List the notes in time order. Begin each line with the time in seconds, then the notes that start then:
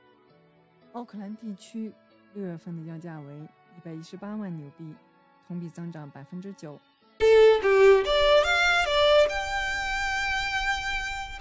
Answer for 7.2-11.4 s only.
7.20 A4
7.62 G4
8.05 D5
8.44 F5
8.85 D5
9.29 G5